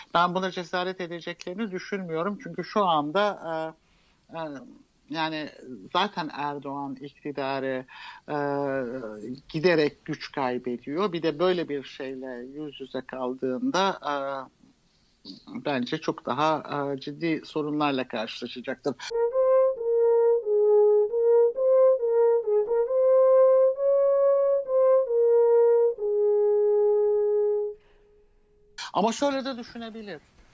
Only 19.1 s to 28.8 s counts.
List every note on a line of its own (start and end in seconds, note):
19.10 19.31 A#4
19.31 19.76 C5
19.76 20.42 A#4
20.42 21.09 G#4
21.09 21.54 A#4
21.55 21.99 C5
21.99 22.43 A#4
22.43 22.65 G#4
22.67 22.87 A#4
22.87 23.75 C5
23.75 24.64 C#5
24.65 25.06 C5
25.06 25.95 A#4
25.98 27.75 G#4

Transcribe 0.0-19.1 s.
Ben buna cesaret edeceklerini düşünmüyorum. Çünkü şu anda e, e, yani zaten Erdoğan iktidarı e, giderek güç kaybediyor. Bir de böyle bir şeyle yüz yüze kaldığında e, bence çok daha e, ciddi sorunlarla karşılaşacaktır.